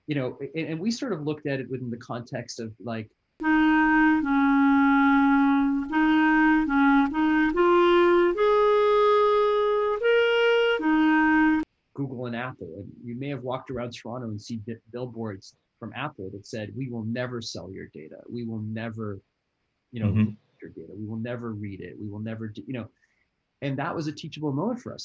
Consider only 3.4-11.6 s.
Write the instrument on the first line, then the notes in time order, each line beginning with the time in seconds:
clarinet
3.40 D#4
4.21 C#4
5.89 D#4
6.66 C#4
7.10 D#4
7.53 F4
8.34 G#4
10.00 A#4
10.79 D#4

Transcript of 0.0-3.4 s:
you know, and, and we sort of looked at it within the context of like